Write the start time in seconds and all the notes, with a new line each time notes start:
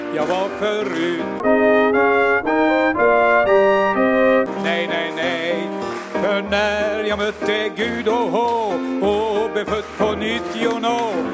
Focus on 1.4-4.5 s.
1.40 C4 D#4 G#4 D#5
1.92 C#4 F5
2.43 D#4 A#4 G5
2.67 C5
2.93 A#3 F4 D5 F5
3.45 G3 G4 A#5
3.95 C4 C5 D#5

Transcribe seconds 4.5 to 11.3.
Nej, nej, nej. För när jag mötte Gud och, och, och blev född på nytt, you know.